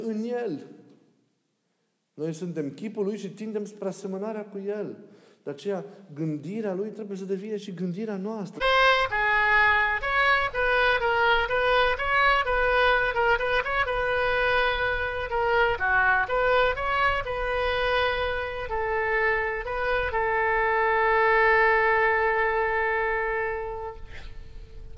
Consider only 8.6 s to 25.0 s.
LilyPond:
\new Staff \with { instrumentName = "oboe" } { \time 4/4 \tempo 4 = 125 c''4 gis'2 cis''4 | b'4 ais'4 b'4 cis''4 | b'4. ais'8 b'8 cis''8 b'4~ | b'2 ais'4 fis'4 |
b'4 cis''4 b'2~ | b'4 a'2 b'4 | a'1~ | a'1 | }